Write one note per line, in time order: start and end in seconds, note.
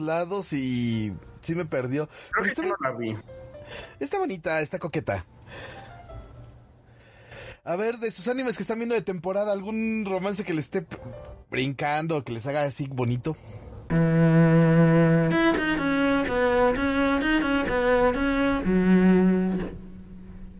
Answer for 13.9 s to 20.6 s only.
13.90 15.31 E3
15.31 15.54 E4
15.57 15.78 D#4
15.78 16.25 C#4
16.28 16.75 B3
16.75 17.21 C#4
17.21 17.42 D#4
17.42 17.65 C#4
17.68 18.14 B3
18.14 18.61 C#4
18.64 19.59 F#3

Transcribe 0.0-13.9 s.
lados y sí me perdió. Creo Pero que está, no la vi. está bonita, está coqueta. A ver, de sus animes que están viendo de temporada, ¿algún romance que le esté brincando, que les haga así bonito?